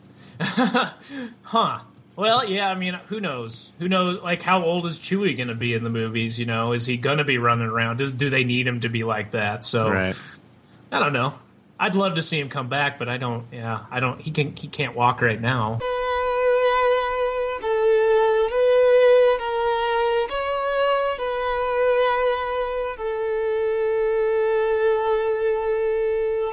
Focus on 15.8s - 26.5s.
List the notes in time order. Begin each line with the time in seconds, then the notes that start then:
15.80 B4
17.62 A4
18.50 B4
19.38 A#4
20.29 C#5
21.18 B4
22.96 A4